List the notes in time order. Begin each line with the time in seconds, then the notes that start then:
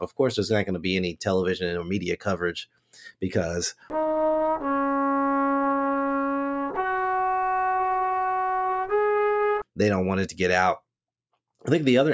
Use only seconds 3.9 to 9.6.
3.90 D#4
4.59 C#4
6.76 F#4
8.89 G#4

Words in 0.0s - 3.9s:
Of course, there's not going to be any television or media coverage because